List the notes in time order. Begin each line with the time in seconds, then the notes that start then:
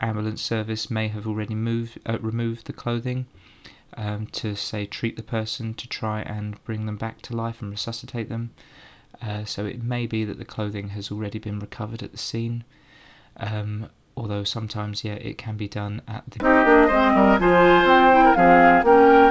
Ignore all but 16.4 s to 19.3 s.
16.40 C4 D#4 G4 D#5
16.64 A#3 D4
16.87 G#3 C4 C5
17.14 G3 A#4
17.39 F3 F4 C5 G#5
17.84 C4 G5
18.11 E4
18.24 A#4
18.34 F3 C4 G#4 F5
18.82 A#3 C#4 A#4 G5